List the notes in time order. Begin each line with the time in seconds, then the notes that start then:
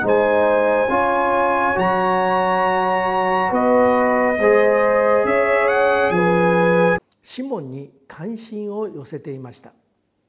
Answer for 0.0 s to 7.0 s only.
0.00 G#3 D#4 C5
0.07 G#5
0.89 C#4 F4 C#5
1.74 F#3 F#4 A#5
3.49 B3 B4 D#5
4.38 G#3 G#4 C5
5.24 C#4 C#5 E5
5.68 F#5
6.10 F3 B4 G#5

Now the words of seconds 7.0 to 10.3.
シモンに関心を寄せていました。